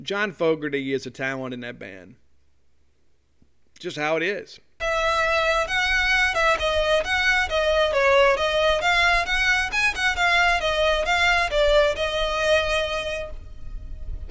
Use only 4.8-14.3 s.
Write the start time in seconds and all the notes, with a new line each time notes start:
4.80 E5
5.67 F#5
6.34 E5
6.59 D#5
7.04 F#5
7.49 D#5
7.93 C#5
8.37 D#5
8.81 F5
9.25 F#5
9.72 G#5
9.95 F#5
10.15 F5
10.60 D#5
11.05 F5
11.50 D5
11.95 D#5